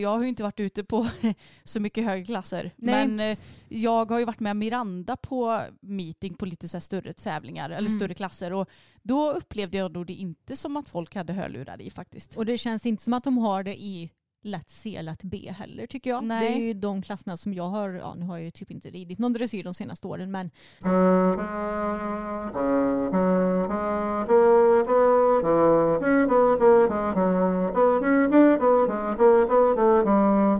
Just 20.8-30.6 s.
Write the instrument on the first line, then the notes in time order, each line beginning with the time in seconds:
bassoon
20.84 F#3
21.36 G#3
22.53 C#3
23.11 F#3
23.68 G#3
24.27 A#3
24.85 B3
25.42 E3
26.00 C#4
26.27 B3
26.59 A#3
26.88 G#3
27.14 F#3
27.73 B3
28.00 C#4
28.29 D4
28.59 B3
28.87 G#3
29.17 A#3
29.47 B3
29.75 A3
30.04 G3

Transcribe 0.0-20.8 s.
Jag har ju inte varit ute på så mycket högre klasser. Nej. Men eh, jag har ju varit med Miranda på meeting på lite så större tävlingar eller större klasser och då upplevde jag nog det inte som att folk hade hörlurar i faktiskt. Och det känns inte som att de har det i lätt C, lätt B heller tycker jag. Nej. Det är ju de klasserna som jag har, ja nu har jag ju typ inte ridit någon dressyr de senaste åren men